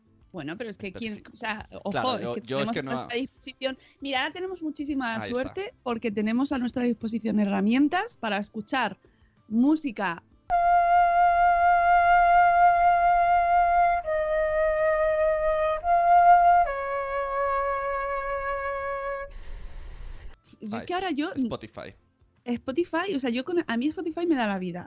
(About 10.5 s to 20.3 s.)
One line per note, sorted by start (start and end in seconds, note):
10.50 14.03 F5
14.03 15.80 D#5
15.82 16.65 F5
16.65 19.30 C#5